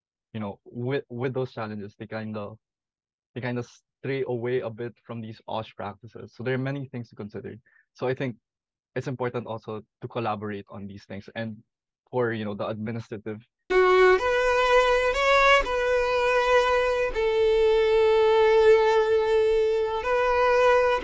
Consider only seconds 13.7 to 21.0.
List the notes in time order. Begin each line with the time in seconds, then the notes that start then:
13.70 F#4
14.18 B4
15.13 C#5
15.64 B4
17.14 A4
20.03 B4